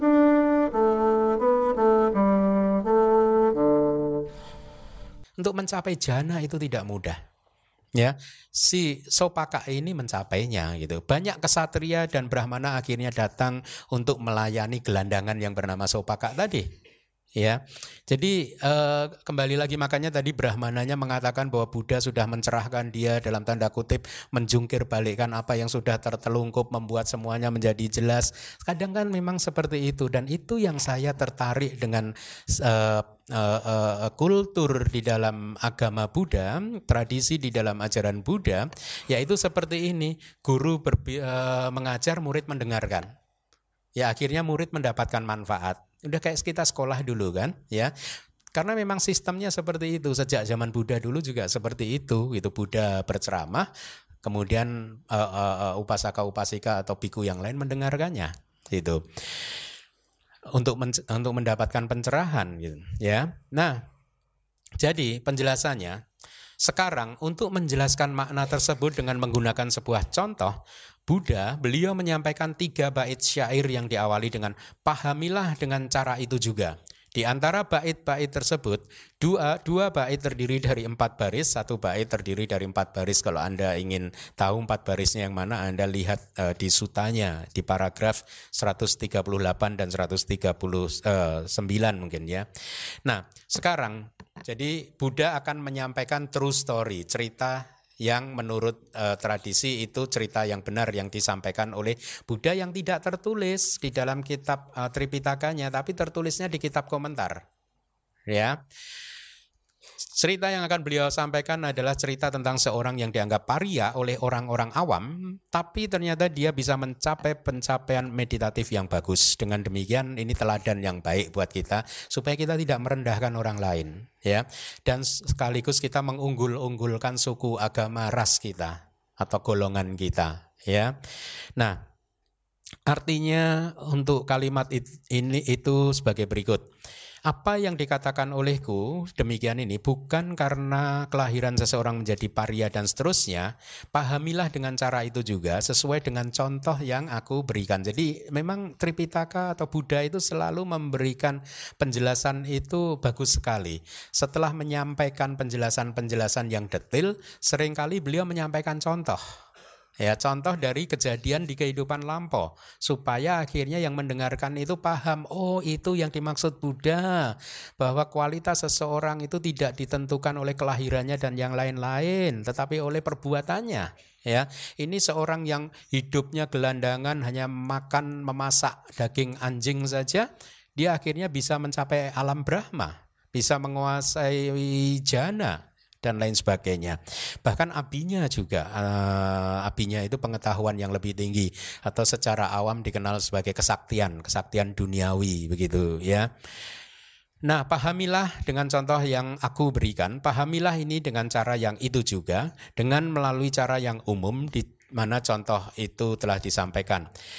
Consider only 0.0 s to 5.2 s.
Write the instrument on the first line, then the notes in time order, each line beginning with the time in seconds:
bassoon
0.00 D4
0.72 A3
1.38 B3
1.75 A3
2.13 G3
2.83 A3
3.53 D3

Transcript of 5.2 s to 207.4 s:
untuk mencapai jana itu tidak mudah ya si Sopaka ini mencapainya gitu. Banyak kesatria dan brahmana akhirnya datang untuk melayani gelandangan yang bernama Sopaka tadi ya. Jadi eh, kembali lagi makanya tadi Brahmananya mengatakan bahwa Buddha sudah mencerahkan dia dalam tanda kutip menjungkir balikkan apa yang sudah tertelungkup membuat semuanya menjadi jelas. Kadang kan memang seperti itu dan itu yang saya tertarik dengan eh, uh, uh, kultur di dalam agama Buddha, tradisi di dalam ajaran Buddha, yaitu seperti ini: guru berbi, uh, mengajar, murid mendengarkan. Ya akhirnya murid mendapatkan manfaat. Udah kayak kita sekolah dulu kan, ya. Karena memang sistemnya seperti itu sejak zaman Buddha dulu juga seperti itu. Itu Buddha berceramah, kemudian uh, uh, upasaka upasika atau biku yang lain mendengarkannya. Itu untuk men, untuk mendapatkan pencerahan gitu, ya. Nah, jadi penjelasannya sekarang untuk menjelaskan makna tersebut dengan menggunakan sebuah contoh, Buddha beliau menyampaikan tiga bait syair yang diawali dengan pahamilah dengan cara itu juga. Di antara bait-bait tersebut, dua, dua bait terdiri dari empat baris, satu bait terdiri dari empat baris. Kalau Anda ingin tahu empat barisnya yang mana, Anda lihat uh, di sutanya, di paragraf 138 dan 139 uh, mungkin ya. Nah, sekarang, jadi Buddha akan menyampaikan true story, cerita yang menurut uh, tradisi itu cerita yang benar yang disampaikan oleh Buddha yang tidak tertulis di dalam kitab uh, Tripitakanya tapi tertulisnya di kitab komentar. Ya. Cerita yang akan beliau sampaikan adalah cerita tentang seorang yang dianggap paria oleh orang-orang awam, tapi ternyata dia bisa mencapai pencapaian meditatif yang bagus. Dengan demikian ini teladan yang baik buat kita supaya kita tidak merendahkan orang lain, ya. Dan sekaligus kita mengunggul-unggulkan suku, agama, ras kita atau golongan kita, ya. Nah, artinya untuk kalimat ini itu sebagai berikut apa yang dikatakan olehku demikian ini bukan karena kelahiran seseorang menjadi paria dan seterusnya. Pahamilah dengan cara itu juga sesuai dengan contoh yang aku berikan. Jadi memang Tripitaka atau Buddha itu selalu memberikan penjelasan itu bagus sekali. Setelah menyampaikan penjelasan-penjelasan yang detail, sering kali beliau menyampaikan contoh. Ya, contoh dari kejadian di kehidupan lampau. Supaya akhirnya yang mendengarkan itu paham, oh itu yang dimaksud Buddha. Bahwa kualitas seseorang itu tidak ditentukan oleh kelahirannya dan yang lain-lain, tetapi oleh perbuatannya. Ya, ini seorang yang hidupnya gelandangan hanya makan memasak daging anjing saja, dia akhirnya bisa mencapai alam Brahma, bisa menguasai jana, dan lain sebagainya. Bahkan apinya juga, uh, abinya itu pengetahuan yang lebih tinggi atau secara awam dikenal sebagai kesaktian, kesaktian duniawi begitu ya. Nah, pahamilah dengan contoh yang aku berikan, pahamilah ini dengan cara yang itu juga, dengan melalui cara yang umum di mana contoh itu telah disampaikan.